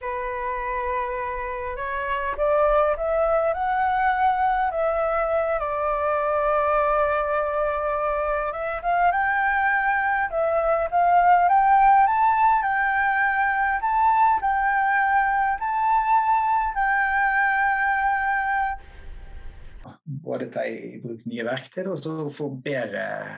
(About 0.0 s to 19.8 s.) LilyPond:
\new Staff \with { instrumentName = "flute" } { \time 4/4 \tempo 4 = 102 b'2. cis''4 | d''4 e''4 fis''2 | e''4. d''2~ d''8~ | d''2~ d''8 e''8 f''8 g''8~ |
g''4. e''4 f''4 g''8~ | g''8 a''4 g''2 a''8~ | a''8 g''2 a''4.~ | a''8 g''2.~ g''8 | }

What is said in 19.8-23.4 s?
både ta i bruk nye verktøy og så få bedre,